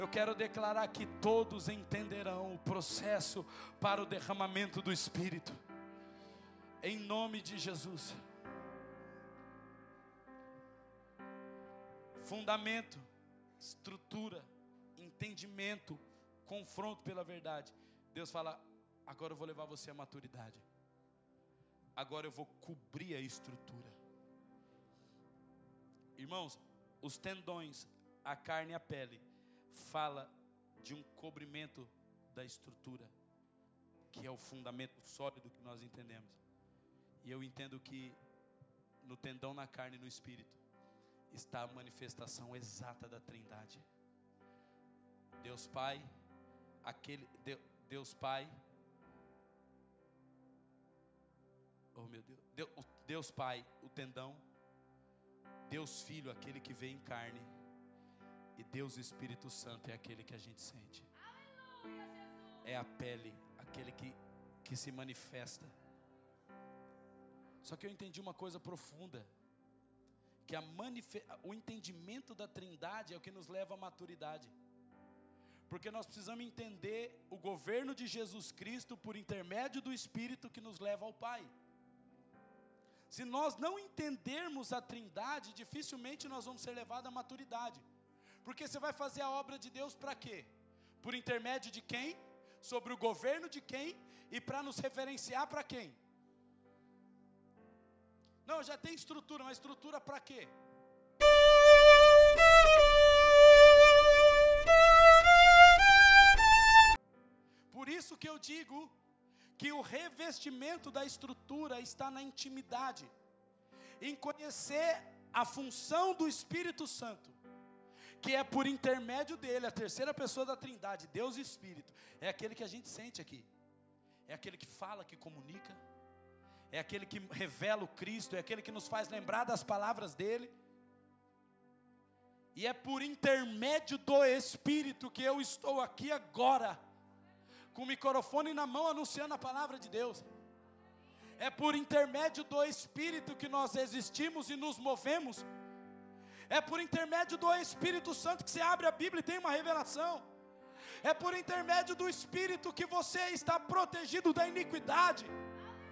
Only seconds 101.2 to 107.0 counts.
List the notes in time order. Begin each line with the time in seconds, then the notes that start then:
101.20 D5
102.37 E5
102.65 D#5
102.78 D5
104.66 E5
105.23 F5
105.78 G5
106.37 A5